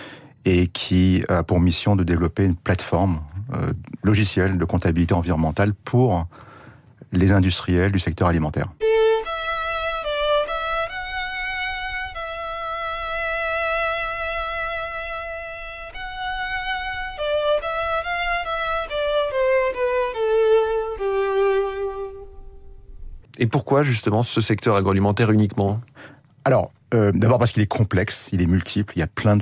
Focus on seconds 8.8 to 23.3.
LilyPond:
\new Staff \with { instrumentName = "violin" } { \time 4/4 \tempo 4 = 143 a'4 e''2 d''4 | e''4 fis''2. | e''1~ | e''1~ |
e''4 fis''2. | d''4 e''4 f''4 e''4 | d''4 c''4 b'4 a'4~ | a'4 g'2. | }